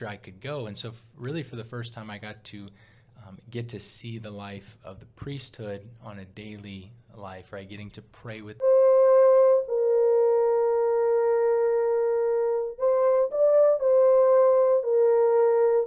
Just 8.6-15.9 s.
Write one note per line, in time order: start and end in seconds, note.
8.60 9.63 C5
9.68 12.78 A#4
12.78 13.30 C5
13.31 13.79 D5
13.79 14.83 C5
14.83 15.86 A#4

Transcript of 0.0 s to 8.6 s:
year I could go. And so, f- really, for the first time, I got to um, get to see the life of the priesthood on a daily life, right? Getting to pray with